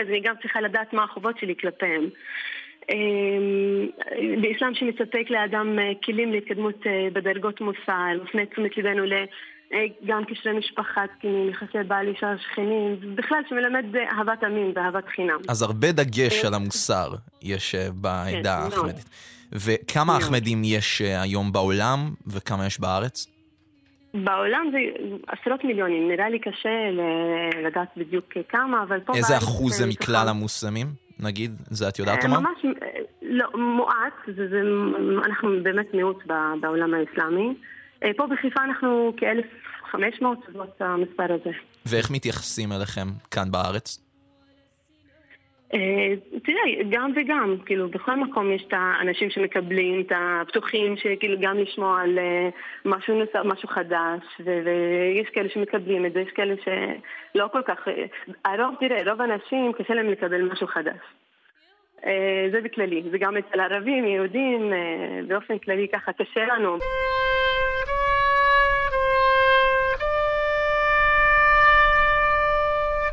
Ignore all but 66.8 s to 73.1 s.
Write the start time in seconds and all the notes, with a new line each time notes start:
66.80 C5
67.86 C#5
68.91 C5
69.99 D5